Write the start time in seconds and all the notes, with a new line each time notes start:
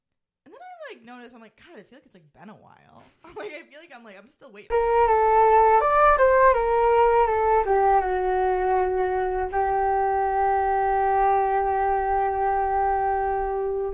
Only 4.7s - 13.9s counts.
4.70 A#4
5.07 A4
5.80 D5
6.17 C5
6.54 A#4
7.26 A4
7.65 G4
8.00 F#4
9.52 G4